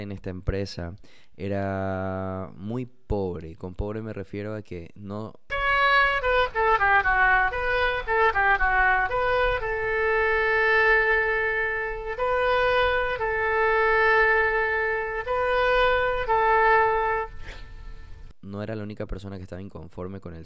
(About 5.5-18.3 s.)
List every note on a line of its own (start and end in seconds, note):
5.50 6.22 C#5
6.22 6.47 B4
6.54 6.79 A4
6.79 7.03 G4
7.03 7.51 F#4
7.51 8.02 B4
8.07 8.32 A4
8.33 8.58 G4
8.58 9.09 F#4
9.09 9.60 B4
9.60 12.17 A4
12.18 13.19 B4
13.19 15.24 A4
15.26 16.27 B4
16.27 17.29 A4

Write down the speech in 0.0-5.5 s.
en esta empresa era muy pobre. Con pobre me refiero a que no